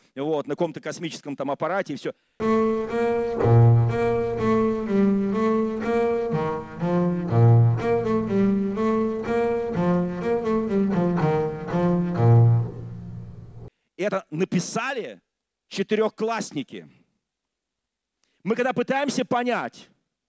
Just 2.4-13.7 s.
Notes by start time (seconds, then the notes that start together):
2.40 A3
2.89 A#3
3.42 A#2
3.89 A#3
4.39 A3
4.87 G3
5.33 A3
5.83 A#3
6.32 D#3
6.80 F3
7.29 A#2
7.80 A#3
8.04 A3
8.27 G3
8.75 A3
9.25 A#3
9.75 F3
10.22 A#3
10.44 A3
10.68 G3
10.93 F3
11.20 D#3
11.71 F3
12.16 A#2